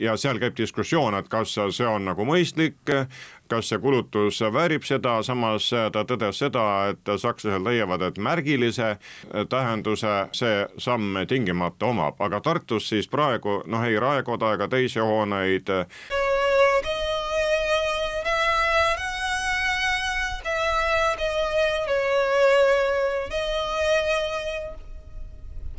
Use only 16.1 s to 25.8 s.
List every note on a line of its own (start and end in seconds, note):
16.10 16.82 C#5
16.83 18.24 D#5
18.24 18.96 E5
18.96 20.41 F#5
20.44 21.16 E5
21.18 21.87 D#5
21.87 23.30 C#5
23.30 24.74 D#5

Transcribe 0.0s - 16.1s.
ja seal käib diskussioon, et kas see on nagu mõistlik, kas see kulutus väärib seda, samas ta tõdes seda, et sakslased leiavad, et märgilise tähenduse see samm tingimata omab, aga Tartus siis praegu noh, ei raekoda ega teisi hooneid